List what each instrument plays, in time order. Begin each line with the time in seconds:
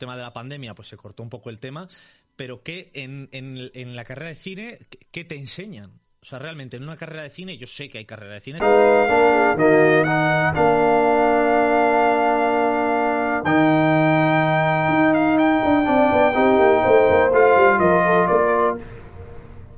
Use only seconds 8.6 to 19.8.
8.60 tuba G#3, trombone D#4, horn B4, trumpet F5
9.08 tuba A#3, trombone D4, horn A#4
9.32 horn G#4
9.54 tuba D#3, trombone A#3, horn F#4, trumpet D#5
10.03 trombone D#4, horn A#4, trumpet F#5
10.54 tuba A#3, trombone D4, trumpet F5
13.43 tuba D#3, trombone D#4, trumpet G5
14.88 tuba D#4
15.13 trumpet F5
15.38 trumpet G5
15.64 tuba D4
15.84 tuba C4, trombone D4, horn D5
16.12 tuba B3
16.34 tuba C4, trombone D#4, horn G4
16.58 tuba A#3
16.81 tuba A3, horn C5
17.09 tuba A#3
17.32 tuba A3, trombone F4, trumpet F5
17.56 tuba G3
17.79 tuba F3, horn A#4, trumpet D#5
18.05 horn A4
18.27 tuba A#3, horn A#4, trumpet D5